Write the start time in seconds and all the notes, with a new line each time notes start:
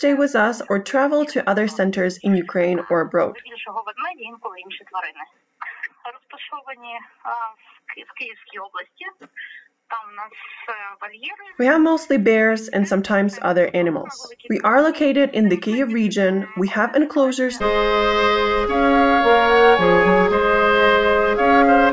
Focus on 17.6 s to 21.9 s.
17.60 G#3 G#4 C5 D#5
18.68 C#4 C#5 F5
19.23 A#3 A#4
19.48 F#5
19.75 F3 G#4 G#5
20.04 F#3
20.29 G#3 C5 D#5
21.36 C#4 C#5 F5
21.67 C5